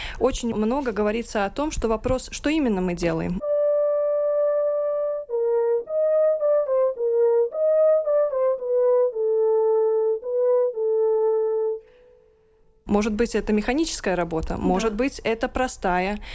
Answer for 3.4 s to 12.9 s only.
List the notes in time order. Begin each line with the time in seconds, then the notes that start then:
3.40 D5
5.29 A#4
5.86 D#5
6.40 D5
6.66 C5
6.96 A#4
7.51 D#5
8.04 D5
8.30 C5
8.58 B4
9.12 A4
10.22 B4
10.73 A4